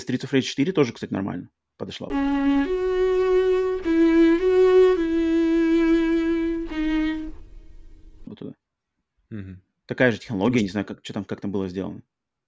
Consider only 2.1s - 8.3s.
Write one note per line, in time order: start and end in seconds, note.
2.10 2.65 C#4
2.65 3.79 F#4
3.85 4.39 E4
4.39 4.96 F#4
4.96 6.67 E4
6.70 7.27 D#4